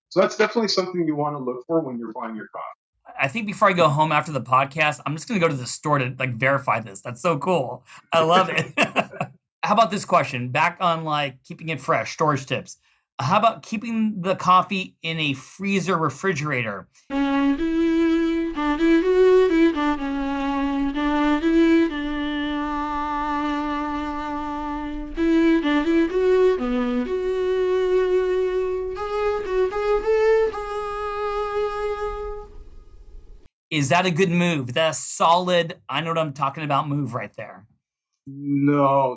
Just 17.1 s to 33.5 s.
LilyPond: \new Staff \with { instrumentName = "viola" } { \time 4/4 \tempo 4 = 125 cis'4 e'2 d'8 e'8 | fis'4 e'8 d'8 cis'2 | d'4 e'4 d'2~ | d'1~ |
d'8. e'4 d'8 e'8 fis'4 b16~ | b8. fis'2.~ fis'16~ | fis'8. gis'4 fis'8 gis'8. a'4 | gis'1 | }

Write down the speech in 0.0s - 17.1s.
So that's definitely something you want to look for when you're buying your coffee. I think before I go home after the podcast, I'm just going to go to the store to like verify this. That's so cool. I love it. How about this question? Back on like keeping it fresh, storage tips. How about keeping the coffee in a freezer refrigerator?